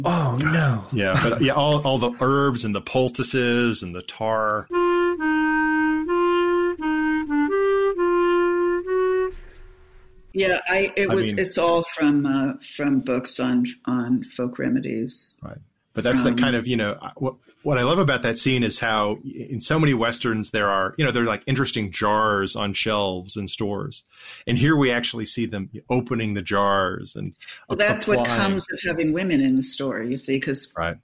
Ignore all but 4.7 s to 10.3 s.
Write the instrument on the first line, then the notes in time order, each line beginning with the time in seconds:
clarinet
4.70 F4
5.16 D#4
6.05 F4
6.78 D#4
7.26 D4
7.48 G4
7.94 F4
8.83 F#4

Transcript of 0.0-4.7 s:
Oh no! Yeah, but yeah, all all the herbs and the poultices and the tar.